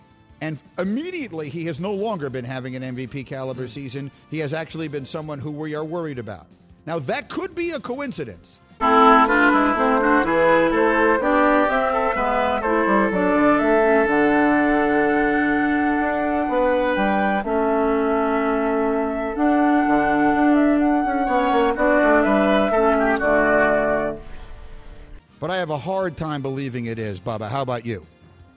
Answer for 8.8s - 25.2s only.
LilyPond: <<
  \new Staff \with { instrumentName = "flute" } { \time 4/4 \tempo 4 = 125 a'4 b'4 c''4 b'4 | c''4 d''4 e''2 | c''4 d''4 e''4 fis''4~ | fis''1~ |
fis''4 g''4 e''2~ | e''2 fis''2~ | fis''8 e''8 fis''2 d''4 | e''2 d''2 | }
  \new Staff \with { instrumentName = "oboe" } { \time 4/4 e'4 f'8 e'4 fis'8 gis'4 | a'4 g'4. a'8 b'4 | a'1~ | a'1 |
b'2 a'2~ | a'1~ | a'2 cis''4 fis'4 | b'4 a'8 g'8 fis'2 | }
  \new Staff \with { instrumentName = "clarinet" } { \time 4/4 c'4 d'4 c'8 d'8 e'4~ | e'4 d'4 c'4 b4 | e'4 d'4. cis'8 d'4~ | d'1~ |
d'2 cis'2~ | cis'2 d'2~ | d'2 cis'4 d'4~ | d'4 cis'4 a2 | }
  \new Staff \with { instrumentName = "bassoon" } { \time 4/4 a4. gis8 a4 e4 | a4 b4 c'4 gis4 | a8 g8 fis8 d8 a4 d4~ | d2. d'4 |
b4 g4 a2~ | a2 d'4 d4 | d'4. cis'8 b8 ais8 b8 a8 | g4 a4 d2 | }
>>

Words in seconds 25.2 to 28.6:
but I have a hard time believing it is, Bubba. How about you?